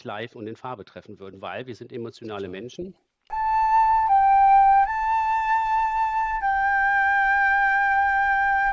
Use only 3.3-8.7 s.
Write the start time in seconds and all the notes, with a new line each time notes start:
3.30 A5
4.08 G5
4.85 A5
6.41 G5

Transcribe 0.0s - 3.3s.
live und in Farbe treffen würden, weil wir sind emotionale Menschen